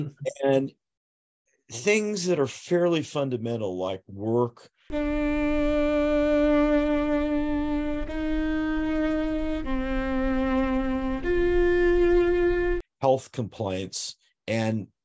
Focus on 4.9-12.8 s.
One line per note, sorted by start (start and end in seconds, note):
4.90 8.06 D4
8.08 9.63 D#4
9.63 11.21 C4
11.24 12.81 F4